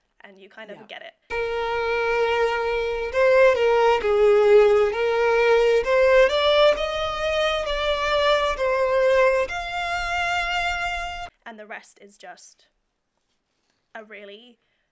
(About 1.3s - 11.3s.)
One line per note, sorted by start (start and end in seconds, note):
1.30 3.11 A#4
3.12 3.55 C5
3.55 4.00 A#4
4.01 4.92 G#4
4.92 5.83 A#4
5.84 6.29 C5
6.29 6.74 D5
6.76 7.65 D#5
7.65 8.56 D5
8.56 9.47 C5
9.48 11.29 F5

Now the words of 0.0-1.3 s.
and you kind of Yeah. get it